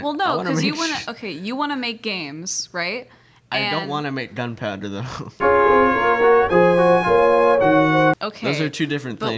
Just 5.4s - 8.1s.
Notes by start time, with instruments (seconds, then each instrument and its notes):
5.40 tuba C#4, trombone F4, horn G#4, trumpet C#5
5.69 tuba C4
5.93 tuba A#3, horn A#4
6.22 trombone F#4
6.49 tuba F3, trombone G#4, horn C5, trumpet G#5
6.77 trombone F#4
7.03 tuba A#3, trombone F4, horn C#5
7.59 tuba D#3, trombone F#4, trumpet F#5
7.91 horn C5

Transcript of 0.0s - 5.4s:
well, no, because you want to. Okay, you want to make games, right? I don't want to make gunpowder though.